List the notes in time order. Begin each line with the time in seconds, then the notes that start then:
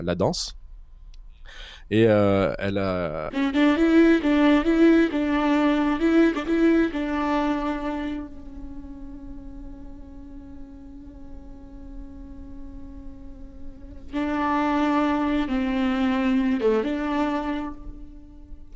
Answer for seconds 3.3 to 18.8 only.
3.33 C#4
3.54 D4
3.76 E4
4.22 D4
4.64 E4
5.11 D4
5.99 E4
6.35 D4
6.46 E4
6.92 D4
8.27 C#4
14.13 D4
15.48 C4
16.60 A3
16.83 D4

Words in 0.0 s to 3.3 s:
la danse. Et elle